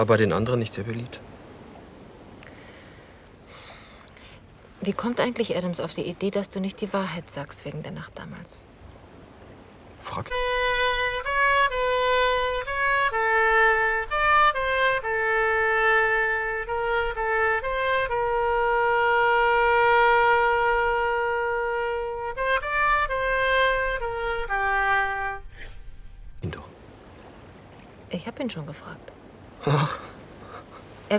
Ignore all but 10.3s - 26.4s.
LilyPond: \new Staff \with { instrumentName = "oboe" } { \time 4/4 \tempo 4 = 127 b'2 cis''4 b'4~ | b'4 cis''4 a'2 | d''4 c''4 a'2~ | a'4. ais'4 a'4 c''8~ |
c''8 ais'2.~ ais'8~ | ais'1~ | ais'4. c''8 d''4 c''4~ | c''4 ais'4 g'2 | }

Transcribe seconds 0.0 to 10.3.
er bei den anderen nicht sehr beliebt. Wie kommt eigentlich Adams auf die Idee, dass du nicht die Wahrheit sagst wegen der Nacht damals? Frag